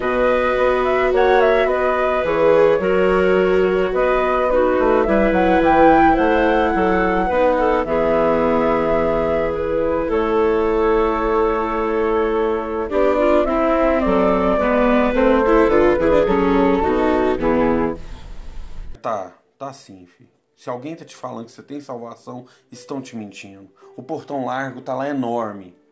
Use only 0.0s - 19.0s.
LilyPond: <<
  \new Staff \with { instrumentName = "flute" } { \time 4/4 \tempo 4 = 107 dis''4. e''8 fis''8 e''8 dis''4 | cis''2. dis''4 | b'4 e''8 fis''8 g''4 fis''4~ | fis''2 e''2~ |
e''4 b'4 cis''2~ | cis''2. d''4 | e''4 d''2 c''4 | b'4 a'2 gis'4 | }
  \new Staff \with { instrumentName = "clarinet" } { \time 4/4 b'2 cis''4 b'4~ | b'4 ais'2 b'4 | fis'4 b'2 c''4 | a'4 b'8 a'8 gis'2~ |
gis'2 a'2~ | a'2. g'8 f'8 | e'4 a'4 b'4. a'8~ | a'8 gis'4. fis'4 e'4 | }
  \new Staff \with { instrumentName = "viola" } { \time 4/4 fis'1 | gis'4 fis'2. | dis'4 e'2.~ | e'4 dis'4 b2~ |
b4 e'2.~ | e'2. d'4 | c'2 b4 c'8 e'8 | f'8 e'16 d'16 cis'4 dis'4 b4 | }
  \new Staff \with { instrumentName = "bassoon" } { \time 4/4 b,4 b4 ais4 b4 | e4 fis2 b4~ | b8 a8 g8 fis8 e4 a4 | fis4 b4 e2~ |
e2 a2~ | a2. b4 | c'4 fis4 gis4 a4 | d8 e8 fis4 b,4 e4 | }
>>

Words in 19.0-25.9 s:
Tá, tá sim, filho. Se alguém está te falando que você tem salvação, estão te mentindo. O portão largo está lá enorme.